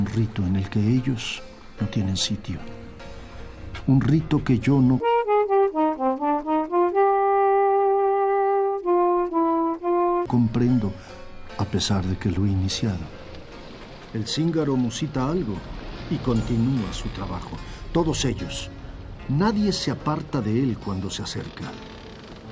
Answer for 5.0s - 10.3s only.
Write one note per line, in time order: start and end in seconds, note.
5.00 5.24 A#4
5.24 5.45 G#4
5.45 5.69 G4
5.71 5.95 D#4
5.96 6.17 C4
6.17 6.41 D4
6.43 6.67 D#4
6.68 6.92 F4
6.92 8.81 G4
8.81 9.28 F4
9.28 9.76 E4
9.79 10.26 F4